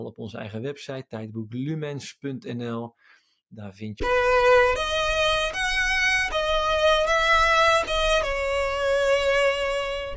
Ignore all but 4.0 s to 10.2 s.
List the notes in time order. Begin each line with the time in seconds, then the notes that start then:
4.02 B4
4.75 D#5
5.53 F#5
6.31 D#5
7.06 E5
7.87 D#5
8.22 C#5